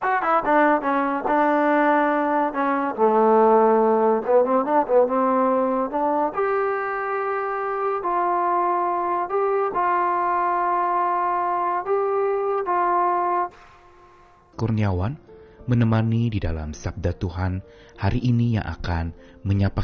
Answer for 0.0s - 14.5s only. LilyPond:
\new Staff \with { instrumentName = "trombone" } { \time 4/4 \tempo 4 = 142 fis'8 e'8 d'4 cis'4 d'4~ | d'2 cis'4 a4~ | a2 b8 c'8 d'8 b8 | c'2 d'4 g'4~ |
g'2. f'4~ | f'2 g'4 f'4~ | f'1 | g'2 f'2 | }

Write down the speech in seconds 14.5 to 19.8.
Kurniawan menemani di dalam Sabda Tuhan hari ini yang akan menyapa